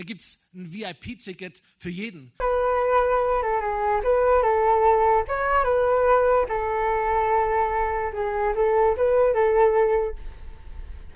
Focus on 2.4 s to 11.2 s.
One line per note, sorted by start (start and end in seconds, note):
2.40 3.42 B4
3.42 3.60 A4
3.60 4.01 G#4
4.03 4.42 B4
4.42 5.24 A4
5.28 5.64 C#5
5.64 6.46 B4
6.48 8.11 A4
8.13 8.53 G#4
8.55 8.96 A4
8.96 9.34 B4
9.34 10.15 A4